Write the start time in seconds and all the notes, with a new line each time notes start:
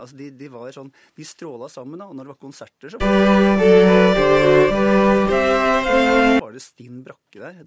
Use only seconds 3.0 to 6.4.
3.00 G3 G4 B4 D5
3.58 F#3 A4
3.86 B4
4.13 D3 G4 C5
4.42 F#4
4.68 G3 G4 B4
5.27 C4 C5 E5
5.84 A3 F5
5.90 C4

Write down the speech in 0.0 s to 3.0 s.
Altså de, de var sånn, de stråla sammen, da, og når det var konserter, så